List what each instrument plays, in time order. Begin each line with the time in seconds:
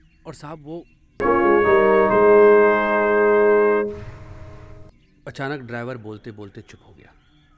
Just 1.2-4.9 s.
1.20 tuba A#3, trombone C#4, horn F4, trumpet C#5
1.42 tuba G#3
1.63 tuba G3, trombone D#4, horn A#4
2.10 tuba G#3, horn G#4, trumpet C5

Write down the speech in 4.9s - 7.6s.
अचानक ड्राइवर बोलते बोलते चुप हो गया।